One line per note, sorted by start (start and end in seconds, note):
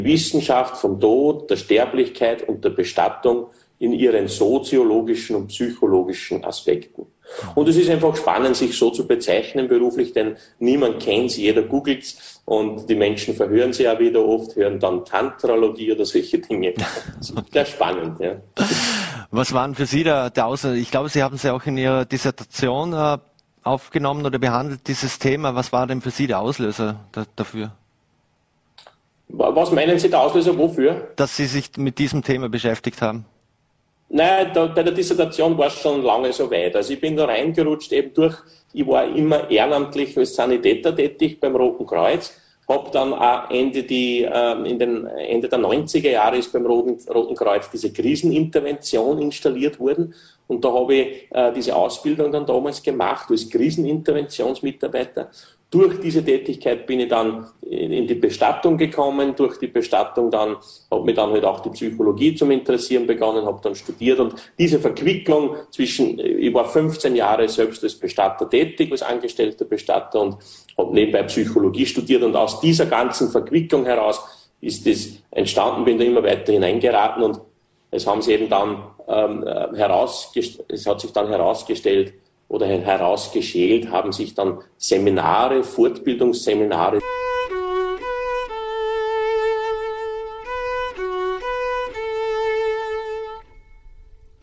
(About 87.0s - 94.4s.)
87.00 87.49 B4
87.49 87.98 F#4
88.01 88.48 B4
88.48 90.44 A4
90.44 90.94 B4
90.97 91.41 F#4
91.41 91.90 B4
91.94 93.41 A4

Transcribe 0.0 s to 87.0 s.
Wissenschaft vom Tod, der Sterblichkeit und der Bestattung in ihren soziologischen und psychologischen Aspekten. Und es ist einfach spannend, sich so zu bezeichnen beruflich, denn niemand kennt sie, jeder googelt und die Menschen verhören sie ja wieder oft, hören dann Tantralogie oder solche Dinge. Sehr spannend, ja. Was waren für Sie da der Auslöser? Ich glaube, Sie haben es ja auch in Ihrer Dissertation äh, aufgenommen oder behandelt, dieses Thema. Was war denn für Sie der Auslöser da, dafür? Was meinen Sie der Auslöser wofür? Dass Sie sich mit diesem Thema beschäftigt haben. Nein, da, bei der Dissertation war es schon lange so weit. Also ich bin da reingerutscht eben durch, ich war immer ehrenamtlich als Sanitäter tätig beim Roten Kreuz, habe dann auch Ende, die, äh, in den, Ende der 90er Jahre ist beim Roten, Roten Kreuz diese Krisenintervention installiert worden und da habe ich äh, diese Ausbildung dann damals gemacht als Kriseninterventionsmitarbeiter durch diese Tätigkeit bin ich dann in die Bestattung gekommen. Durch die Bestattung dann habe mich dann halt auch die Psychologie zum Interessieren begonnen, habe dann studiert und diese Verquicklung zwischen, ich war 15 Jahre selbst als Bestatter tätig, als angestellter Bestatter und habe nebenbei Psychologie studiert und aus dieser ganzen Verquicklung heraus ist es entstanden, bin da immer weiter hineingeraten und es haben sich eben dann ähm, herausgestellt, es hat sich dann herausgestellt, oder herausgeschält haben sich dann Seminare, Fortbildungsseminare,